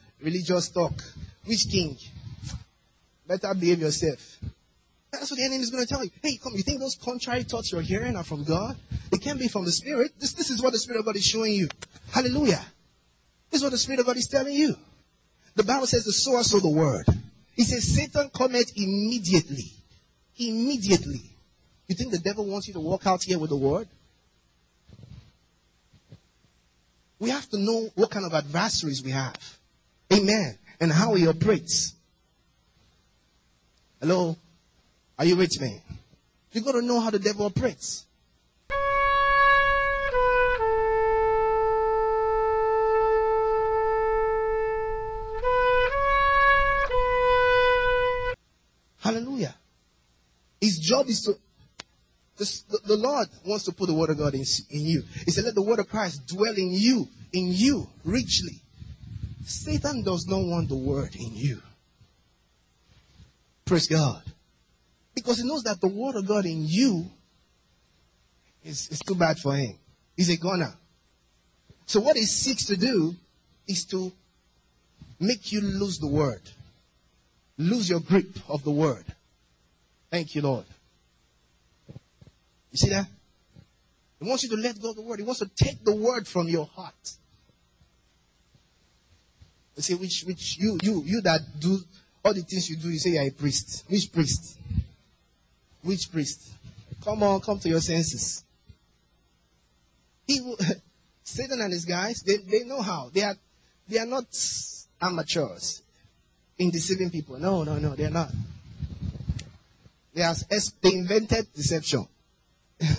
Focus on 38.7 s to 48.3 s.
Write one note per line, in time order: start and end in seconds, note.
38.70 40.12 C#5
40.12 40.58 B4
40.58 45.42 A4
45.42 45.90 B4
45.90 46.86 C#5
46.89 48.34 B4